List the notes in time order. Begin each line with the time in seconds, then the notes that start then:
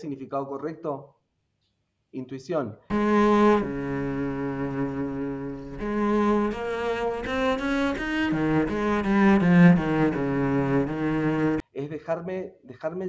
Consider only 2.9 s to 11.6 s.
2.90 G#3
3.62 C#3
5.79 G#3
6.51 A#3
7.26 C4
7.59 C#4
7.98 D#4
8.32 D#3
8.69 G#3
9.04 G3
9.41 F3
9.76 D#3
10.15 C#3
10.87 D#3